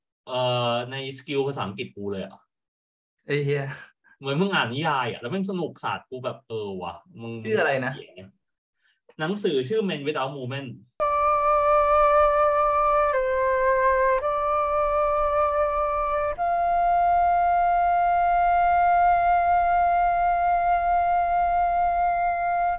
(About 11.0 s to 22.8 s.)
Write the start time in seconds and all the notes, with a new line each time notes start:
11.00 D5
13.13 C5
14.20 D5
16.37 F5